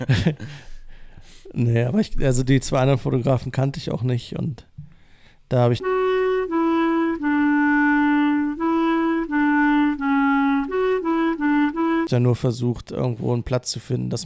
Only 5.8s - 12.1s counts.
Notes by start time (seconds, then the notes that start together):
5.80 F#4
6.47 E4
7.19 D4
8.56 E4
9.27 D4
9.96 C#4
10.67 F#4
11.00 E4
11.36 D4
11.72 E4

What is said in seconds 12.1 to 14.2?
dann nur versucht, irgendwo einen Platz zu finden, dass